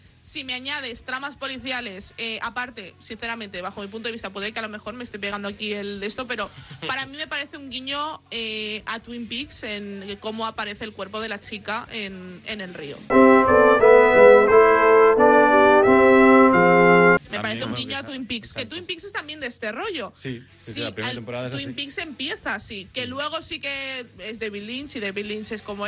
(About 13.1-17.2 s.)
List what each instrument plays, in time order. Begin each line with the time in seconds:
13.10 trombone C4, tuba C4, horn G4, trumpet E5
13.47 tuba B3, horn A4, trumpet D5
13.79 tuba A3, trombone B3, horn B4, trumpet E5
14.15 tuba G#3
14.47 tuba A3, trombone E4, horn A4, trumpet C5
15.16 tuba B3, trombone D4, trumpet D5
15.49 horn G4
15.83 trombone C4, tuba C4, trumpet E5
16.52 tuba F3, horn G#4, trumpet F5